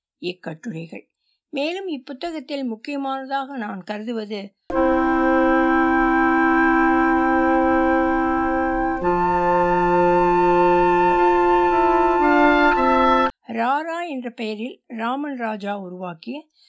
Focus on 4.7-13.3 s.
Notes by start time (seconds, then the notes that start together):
4.70 C4 E4 C5 G5
9.01 F3 F4 A5
11.16 F4
11.70 E4
12.19 D4 F5
12.75 C4 E5